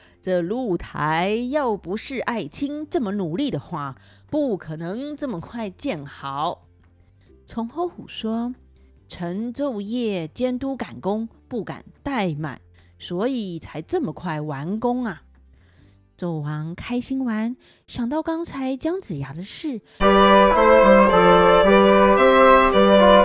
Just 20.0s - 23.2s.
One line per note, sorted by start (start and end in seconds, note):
20.00 20.53 G3
20.00 20.50 G4
20.00 20.56 B4
20.00 20.55 D5
20.50 20.82 A3
20.50 21.05 E4
20.50 21.09 C5
20.50 21.65 C5
20.82 21.09 G3
21.09 21.63 F3
21.09 21.64 A4
21.09 22.16 D5
21.63 22.17 G3
21.63 22.99 G4
21.63 22.17 B4
22.16 22.71 C4
22.16 22.71 C5
22.16 22.71 E5
22.72 23.25 G3
22.72 23.25 B4
22.72 23.25 D5
22.99 23.25 F4